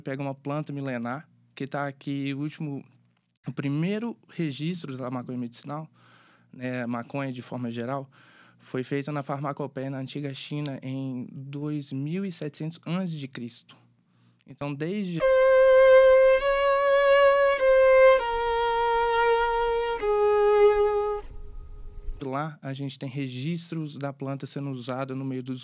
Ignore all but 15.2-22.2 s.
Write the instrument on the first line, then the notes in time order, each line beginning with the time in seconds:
violin
15.20 C5
16.40 C#5
17.59 C5
18.18 A#4
20.00 G#4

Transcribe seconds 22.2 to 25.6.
lá, a gente tem registros da planta sendo usada no meio dos